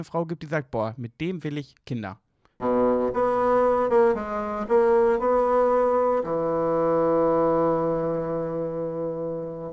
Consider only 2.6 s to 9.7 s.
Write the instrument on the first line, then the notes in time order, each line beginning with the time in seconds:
bassoon
2.60 B2
3.13 B3
3.89 A#3
4.14 G#3
4.68 A#3
5.19 B3
6.23 E3